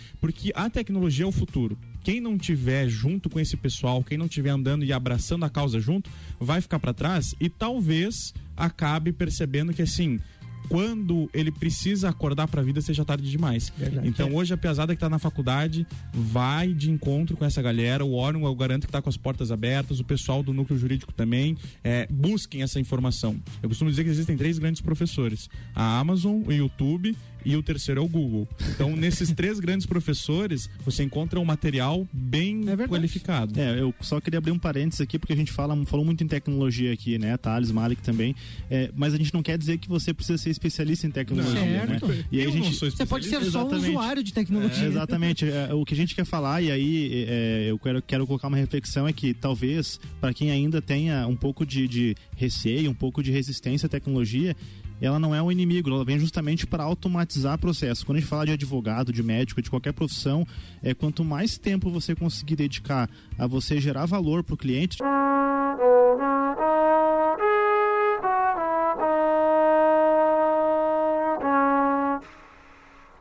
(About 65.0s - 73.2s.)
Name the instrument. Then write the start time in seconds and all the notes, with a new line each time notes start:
trombone
65.00 C#4
65.76 B3
66.17 C#4
66.58 D#4
67.39 G#4
68.22 F#4
68.56 E4
69.00 D#4
71.41 C#4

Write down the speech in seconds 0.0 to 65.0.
Porque a tecnologia é o futuro quem não tiver junto com esse pessoal, quem não tiver andando e abraçando a causa junto, vai ficar para trás e talvez acabe percebendo que assim, quando ele precisa acordar para a vida seja tarde demais. Verdade. Então é. hoje a pesada que está na faculdade vai de encontro com essa galera, o órgão eu garanto que está com as portas abertas, o pessoal do núcleo jurídico também, é, busquem essa informação. Eu costumo dizer que existem três grandes professores: a Amazon, o YouTube e o terceiro é o Google. Então, nesses três grandes professores, você encontra um material bem é qualificado. É, eu só queria abrir um parênteses aqui, porque a gente fala, falou muito em tecnologia aqui, né? Thales, Malik também. É, mas a gente não quer dizer que você precisa ser especialista em tecnologia, certo. né? E aí a gente, você pode ser só um usuário de tecnologia. É, exatamente. É, o que a gente quer falar, e aí é, eu quero, quero colocar uma reflexão, é que talvez, para quem ainda tenha um pouco de, de receio, um pouco de resistência à tecnologia, ela não é um inimigo, ela vem justamente para automatizar processos. Quando a gente fala de advogado, de médico, de qualquer profissão, é quanto mais tempo você conseguir dedicar a você gerar valor para o cliente, a